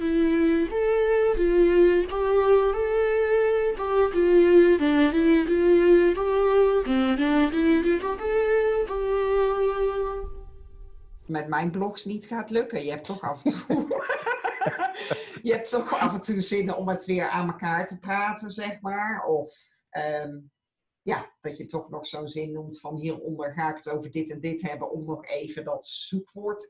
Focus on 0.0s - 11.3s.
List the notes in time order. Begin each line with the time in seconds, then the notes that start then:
0.00 E4
0.71 A4
1.37 F4
2.10 G4
2.73 A4
3.77 G4
4.13 F4
4.79 D4
5.12 E4
5.47 F4
6.15 G4
6.86 C4
7.17 D4
7.52 E4
7.83 F4
8.01 G4
8.18 A4
8.87 G4